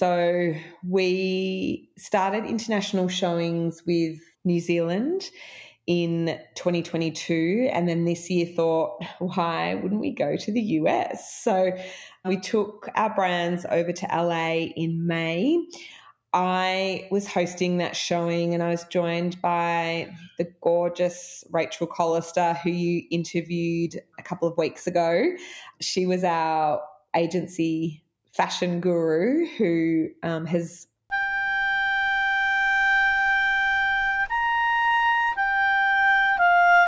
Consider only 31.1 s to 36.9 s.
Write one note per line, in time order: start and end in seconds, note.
31.10 34.26 G5
34.29 35.34 A#5
35.35 36.38 G5
36.38 36.87 F5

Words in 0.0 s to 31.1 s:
So we started international showings with New Zealand in 2022. And then this year thought, why wouldn't we go to the US? So we took our brands over to LA in May. I was hosting that showing and I was joined by the gorgeous Rachel Collister, who you interviewed a couple of weeks ago. She was our agency fashion guru who um, has